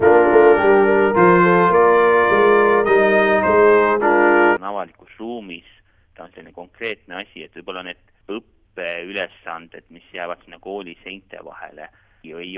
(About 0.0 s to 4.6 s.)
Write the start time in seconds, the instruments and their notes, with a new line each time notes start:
0.00 tuba A#3, trombone D4, horn F4, trumpet A#4
0.31 tuba A3
0.56 tuba G3, horn G4
0.85 horn A#4
1.14 tuba F3, trombone F4, trumpet C5
1.42 horn A4
1.69 tuba A#3, horn A#4, trumpet D5
2.30 tuba G#3
2.84 tuba G3, trombone D#4, trumpet D#5
3.42 tuba G#3, horn G#4, trumpet C5
4.00 trombone D4, horn F4, trumpet A#4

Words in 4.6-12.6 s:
on avalikus ruumis, ta on selline konkreetne asi, et võib-olla need õppeülesanded, mis jäävad sinna kooli seinte vahele, ju ei